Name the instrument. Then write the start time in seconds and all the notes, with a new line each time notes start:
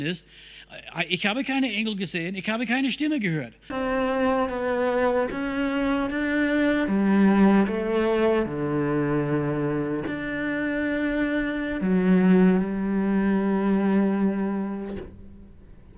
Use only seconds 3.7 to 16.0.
cello
3.70 C4
4.49 B3
5.31 C#4
6.10 D4
6.87 G3
7.66 A3
8.45 D3
10.07 D4
11.81 F#3
12.60 G3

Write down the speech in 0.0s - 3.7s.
ist. Ich habe keine Engel gesehen, ich habe keine Stimme gehört.